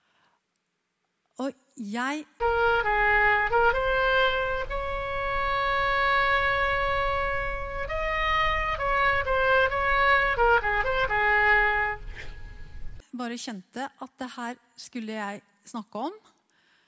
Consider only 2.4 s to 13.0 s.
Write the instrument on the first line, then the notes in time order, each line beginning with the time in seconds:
oboe
2.40 A#4
2.84 G#4
3.51 A#4
3.73 C5
4.69 C#5
7.88 D#5
8.78 C#5
9.25 C5
9.69 C#5
10.37 A#4
10.62 G#4
10.84 C5
11.08 G#4